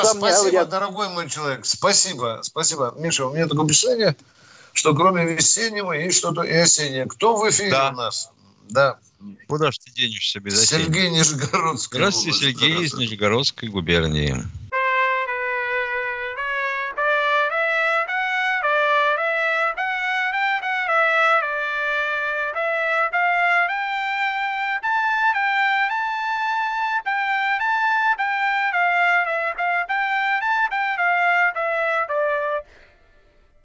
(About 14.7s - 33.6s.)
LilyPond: \new Staff \with { instrumentName = "trumpet" } { \time 4/4 \tempo 4 = 107 c''4 b'2 cis''4 | d''4 e''4 fis''4 d''4 | e''4 fis''4 g''8 fis''8 e''4 | d''2 e''4 f''4 |
g''2 a''4 g''4 | a''2 g''4 a''4 | g''4 f''4 e''8 f''8 g''4 | a''8 g''8 f''4 e''4 d''4 | }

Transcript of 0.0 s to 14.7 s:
Все, спасибо, говорят... дорогой мой человек, спасибо, спасибо. Миша, у меня такое впечатление, что кроме весеннего есть что-то и осеннее. Кто в эфире да. у нас? Да. Куда же ты денешься без осеннего? Сергей Нижегородский. Здравствуйте, Сергей из Нижегородской губернии.